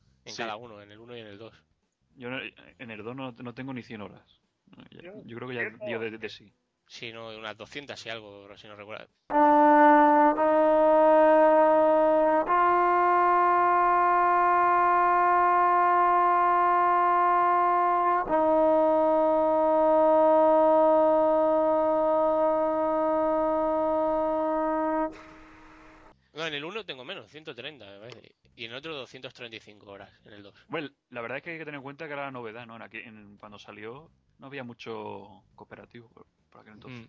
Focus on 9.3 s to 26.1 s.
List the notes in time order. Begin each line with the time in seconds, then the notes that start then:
9.30 D4
10.35 D#4
12.47 F4
18.28 D#4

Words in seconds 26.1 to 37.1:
No, en el 1 tengo menos, 130, me parece. Y en el otro 235 horas, en el 2. Bueno, la verdad es que hay que tener en cuenta que era la novedad, ¿no? En aquí, en- cuando salió no había mucho cooperativo por, por aquel entonces.